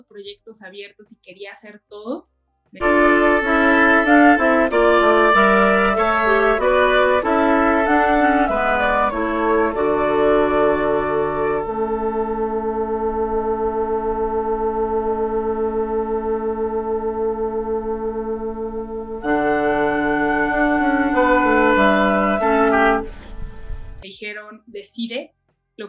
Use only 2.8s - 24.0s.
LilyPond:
<<
  \new Staff \with { instrumentName = "flute" } { \time 4/4 \tempo 4 = 95 d''4 e''4 f''8 e''8 d''4 | e''2 d''4 e''4 | fis''4 e''8 d''8 cis''4 d''4~ | d''2 e''2~ |
e''1~ | e''1~ | e''2 fis''2~ | fis''2 e''2 | }
  \new Staff \with { instrumentName = "oboe" } { \time 4/4 a'2. d''4~ | d''4 cis''4 b'4 a'4~ | a'4 b'4 a'2~ | a'1~ |
a'1~ | a'1~ | a'1~ | a'4 b'2 a'8 g'8 | }
  \new Staff \with { instrumentName = "clarinet" } { \time 4/4 f'4 e'4 d'8 e'8 f'4 | ais'4 a'8 g'8 fis'4 e'4 | d'8 cis'8 b4 e'4 fis'4~ | fis'2 cis'2~ |
cis'1~ | cis'1~ | cis'2 d'2~ | d'2. cis'4 | }
  \new Staff \with { instrumentName = "bassoon" } { \time 4/4 d'4 cis'4 d'8 c'8 ais8 a8 | g4 a4 b4 cis'4 | d'4 gis4 a4 d4~ | d2 a2~ |
a1~ | a1~ | a2 d2 | d'8 cis'8 b8 a8 g4 a4 | }
>>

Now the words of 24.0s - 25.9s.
dijeron, decide lo